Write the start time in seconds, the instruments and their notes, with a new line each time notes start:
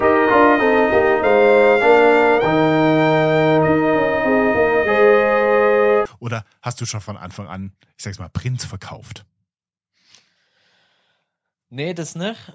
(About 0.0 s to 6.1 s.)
0.00 tuba D#4, trombone G4, horn A#4, trumpet D#5
0.28 tuba D4, trombone F4
0.58 tuba C4, trombone D#4, horn A4
0.90 tuba A#3, horn G4
1.21 tuba G#3, horn C5, trumpet F5
1.81 tuba A#3, trombone D4, horn A#4
2.39 tuba D#3, trombone D#4, trumpet G5
3.61 tuba D#4, trumpet D#5
3.94 tuba C#4
4.23 tuba C4, horn G#4
4.54 tuba A#3, horn A#4
4.84 tuba G#3, trombone G#4, horn C5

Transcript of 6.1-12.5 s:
Oder hast du schon von Anfang an, ich sag's mal, Prints verkauft? Nee, das nicht.